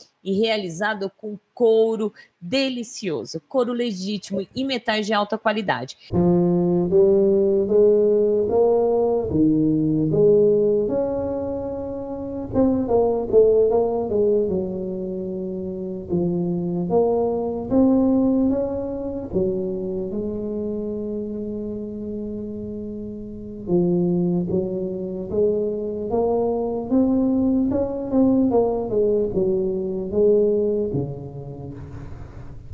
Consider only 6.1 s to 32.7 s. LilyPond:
\new Staff \with { instrumentName = "tuba" } { \time 4/4 \tempo 4 = 75 f4 g4 gis4 ais4 | dis4 gis4 cis'2 | c'8 ais8 a8 ais8 gis8 fis4.~ | fis8 f4 ais4 c'4 cis'8~ |
cis'8 fis4 gis2~ gis8~ | gis2 f4 fis4 | gis4 ais4 c'4 cis'8 c'8 | ais8 gis8 fis4 gis4 cis4 | }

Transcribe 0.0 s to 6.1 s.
e realizado com couro delicioso, couro legítimo e metais de alta qualidade.